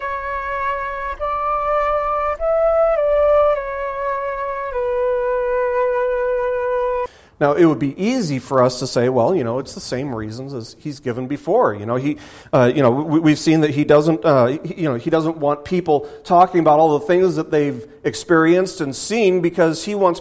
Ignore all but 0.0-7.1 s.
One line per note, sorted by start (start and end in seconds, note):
0.00 1.16 C#5
1.19 2.36 D5
2.39 2.96 E5
2.96 3.55 D5
3.55 4.72 C#5
4.72 7.06 B4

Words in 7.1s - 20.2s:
Now, it would be easy for us to say, well, you know, it's the same reasons as he's given before. You know, he, uh, you know, we, have seen that he doesn't, uh, he, you know, he doesn't want people talking about all the things that they've experienced and seen because he wants